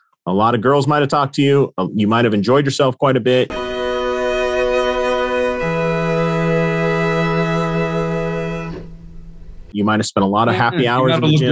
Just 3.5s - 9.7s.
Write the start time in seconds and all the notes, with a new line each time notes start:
3.50 B3 F#4 B4 D#5
5.59 E3 G#4 E5